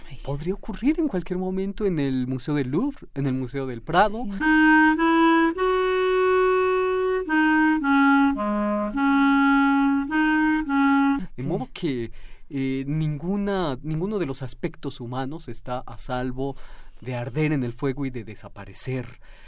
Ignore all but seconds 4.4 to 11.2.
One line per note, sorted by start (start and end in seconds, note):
4.40 4.95 D#4
4.95 5.52 E4
5.55 7.25 F#4
7.25 7.80 D#4
7.80 8.34 C#4
8.34 8.90 G#3
8.93 10.06 C#4
10.07 10.63 D#4
10.64 11.19 C#4